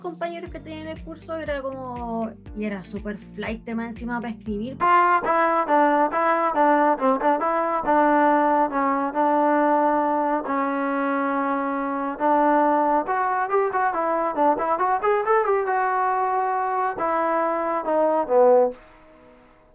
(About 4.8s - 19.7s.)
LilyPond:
\new Staff \with { instrumentName = "trombone" } { \time 4/4 \tempo 4 = 138 f'4 e'4 d'4 e'4 | d'4 c'8 d'8 e'4 d'4~ | d'4 cis'4 d'2~ | d'4 cis'2.~ |
cis'4 d'2 fis'4 | g'8 fis'8 e'4 d'8 e'8 fis'8 gis'8 | a'8 g'8 fis'2. | e'2 dis'4 b4 | }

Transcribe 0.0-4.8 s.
compañeros que tenían el curso era como, y era súper flight tema encima para escribir,